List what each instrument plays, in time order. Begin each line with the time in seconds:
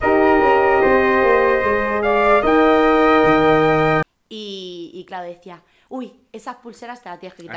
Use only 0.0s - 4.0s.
0.01 tuba D#4, horn G4, flute A#4, trumpet D#5
0.41 tuba C#4
0.81 tuba C4, flute C5
1.22 tuba A#3
1.63 tuba G#3, horn G#4
2.02 flute D5, trumpet F5
2.41 tuba D#4, horn A#4, flute D#5, trumpet G5
3.23 tuba D#3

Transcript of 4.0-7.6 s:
y, y claro, decía, uy, esas pulseras te las tienes que quitar.